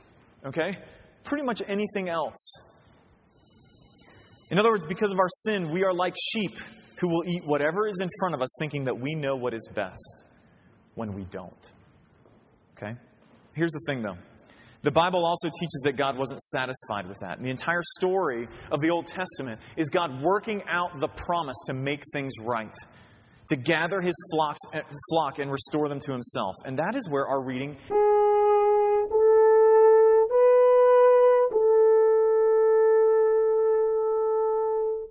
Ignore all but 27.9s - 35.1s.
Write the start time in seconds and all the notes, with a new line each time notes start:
27.90 G#4
29.10 A4
30.30 B4
31.51 A4